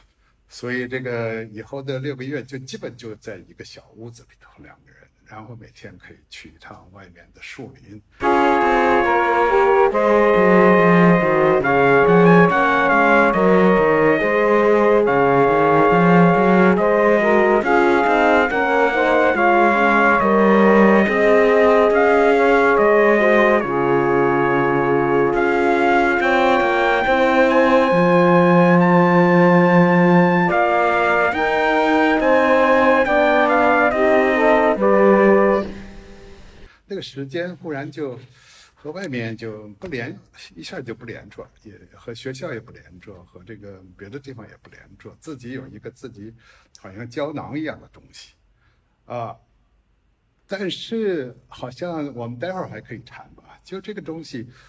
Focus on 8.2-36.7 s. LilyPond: <<
  \new Staff \with { instrumentName = "trumpet" } { \time 4/4 \tempo 4 = 70 cis''2 dis''2 | f''8 fis''16 gis''16 fis''8 f''8 dis''2 | f''2 dis''4 f''4 | fis''4 f''4 dis''2 |
f''4 dis''4 cis''2 | f''4 g''4. gis''4. | a''2 f''4 g''4 | gis''4 g''8 f''8 dis''4 d''4 | }
  \new Staff \with { instrumentName = "saxophone" } { \time 4/4 gis'4 ais'4 c''2 | cis''2. c''4 | cis''2 c''8 ais'8 gis'4 | ais'8 c''8 cis''2 dis''4~ |
dis''8 cis''4 c''8 gis'2~ | gis'4 cis''4 c''2~ | c''2 d''4 ais'4 | c''4 d''4 g'8 a'8 b'4 | }
  \new Staff \with { instrumentName = "horn" } { \time 4/4 f'4. g'8 gis'4. fis'8 | gis'4 cis'4 ais'4 gis'4~ | gis'2~ gis'8 fis'8 f'8 dis'8 | cis'8 dis'8 f'8 cis'8 ais'4 gis'4~ |
gis'4. fis'8 f'2~ | f'2 e'4 f'4~ | f'2. dis'4~ | dis'4 d'4 dis'4 g'4 | }
  \new Staff \with { instrumentName = "cello" } { \time 4/4 cis'8 c'8 ais4 gis8 fis8 f8 dis8 | cis8 f8 ais8 gis8 fis8 dis8 gis4 | cis8 dis8 f8 fis8 gis4 cis'8 c'8 | ais4 gis4 g4 c'4 |
cis'4 gis4 cis2 | cis'4 c'8 ais8 c'4 f4~ | f2 ais4 dis'4 | c'4 b4 c'4 g4 | }
>>